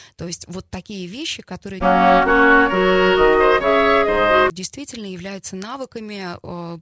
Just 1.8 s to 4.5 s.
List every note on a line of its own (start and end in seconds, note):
1.81 2.24 F#3
1.81 2.25 A#3
1.81 2.26 C#4
1.81 2.26 F#4
2.24 2.69 A#3
2.24 2.70 C#4
2.24 2.69 F#4
2.24 3.15 C#5
2.69 3.16 F#3
2.69 3.60 F#4
2.69 3.36 A#4
3.15 3.59 D#3
3.15 3.61 D#5
3.39 3.60 C5
3.59 4.04 C#3
3.59 4.28 G#4
3.59 4.05 C#5
3.59 4.04 E5
4.04 4.50 G#2
4.04 4.50 C5
4.04 4.49 D#5
4.29 4.50 F#4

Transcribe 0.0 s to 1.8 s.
то есть вот такие вещи, которые